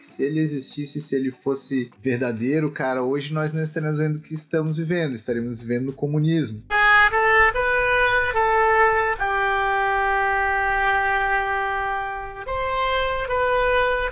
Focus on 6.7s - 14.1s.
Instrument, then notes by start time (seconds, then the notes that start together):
oboe
6.70 G#4
7.11 A4
7.54 B4
8.34 A4
9.18 G4
12.46 C5
13.28 B4